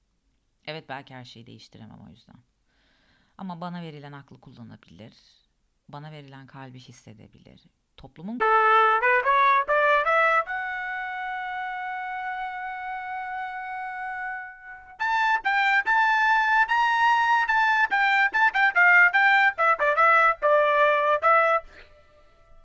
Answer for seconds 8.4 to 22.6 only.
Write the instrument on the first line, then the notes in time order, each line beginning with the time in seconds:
trumpet
8.40 A4
9.01 B4
9.24 C#5
9.68 D5
10.05 E5
10.45 F#5
14.99 A5
15.43 G5
15.85 A5
16.68 A#5
17.47 A5
17.90 G5
18.32 A5
18.53 G5
18.74 F5
19.12 G5
19.57 E5
19.79 D5
19.96 E5
20.42 D5
21.22 E5